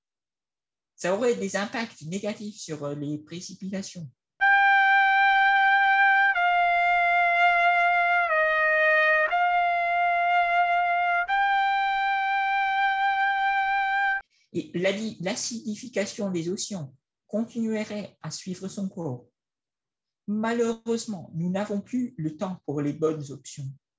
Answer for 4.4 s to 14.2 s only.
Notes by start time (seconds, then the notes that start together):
4.40 G5
6.34 F5
8.29 D#5
9.30 F5
11.28 G5